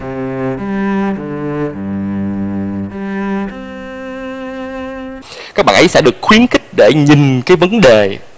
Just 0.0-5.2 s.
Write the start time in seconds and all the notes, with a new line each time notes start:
0.00 C3
0.57 G3
1.16 D3
1.74 G2
2.90 G3
3.49 C4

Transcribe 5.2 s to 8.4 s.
Các bạn ấy sẽ được khuyến khích để nhìn cái vấn đề